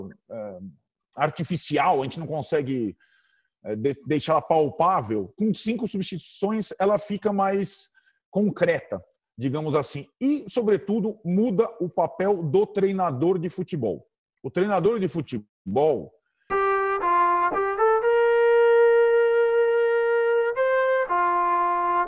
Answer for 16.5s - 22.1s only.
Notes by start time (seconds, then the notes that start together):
16.50 G4
17.01 F4
17.54 G4
17.77 A4
18.02 A#4
20.55 C5
21.08 F4